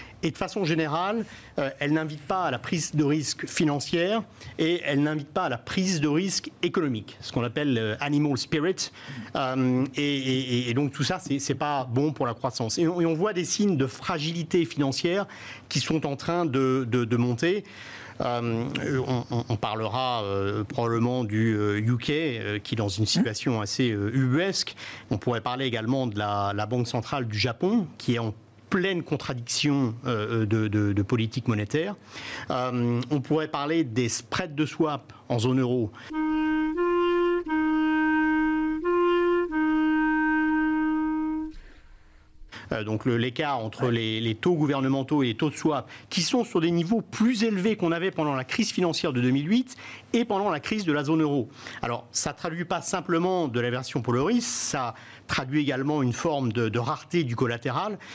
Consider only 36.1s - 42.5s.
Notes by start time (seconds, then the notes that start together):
36.10 D#4
36.74 F4
37.46 D#4
38.81 F4
39.48 D#4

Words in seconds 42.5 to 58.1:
euh, donc le- l'écart entre les, les taux gouvernementaux et les taux de swap, qui sont sur des niveaux plus élevés qu'on avait pendant la crise financière de 2008 et pendant la crise de la zone euro. Alors, ça traduit pas simplement de l'aversion pour le risque, ça traduit également une forme de, de rareté du collatéral,